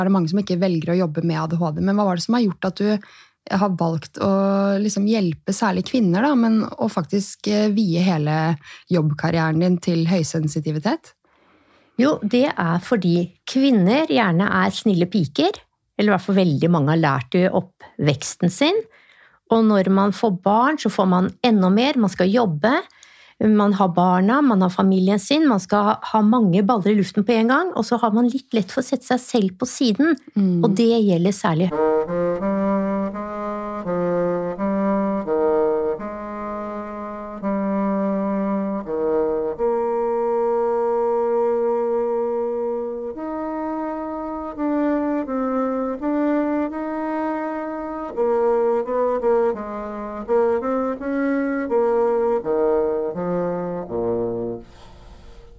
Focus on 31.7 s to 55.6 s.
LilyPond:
\new Staff \with { instrumentName = "bassoon" } { \time 4/4 \tempo 4 = 84 dis8 f8 g4 gis4 f4 | g4 dis4 gis2 | g2 dis4 ais4~ | ais1 |
dis'2 d'4 c'4 | d'4 dis'2 ais4 | b8 ais8 gis4 ais8 c'8 cis'4 | ais4 dis4 f4 ais,4 | }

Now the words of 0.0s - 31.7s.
er det mange som ikke velger å jobbe med ADHD. Men hva var det som har gjort at du har valgt å liksom hjelpe særlig kvinner, da, men å faktisk eh, vie hele jobbkarrieren din til høysensitivitet? Jo, det er fordi kvinner gjerne er snille piker. Eller i hvert fall veldig mange har lært det i oppveksten sin. Og når man får barn, så får man enda mer. Man skal jobbe. Man har barna, man har familien sin. Man skal ha mange baller i luften på en gang. Og så har man litt lett for å sette seg selv på siden. Mm. Og det gjelder særlig